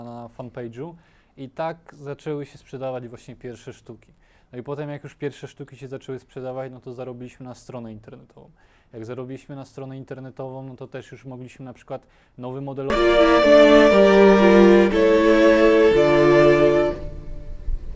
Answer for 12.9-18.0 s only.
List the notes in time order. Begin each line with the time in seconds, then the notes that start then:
12.90 A#3 F4 D5
13.18 E4
13.42 A3 D4
13.90 G3 G4 A#4
14.39 F4
14.91 A3 E4 A4 C#5
15.91 D3 F4 D5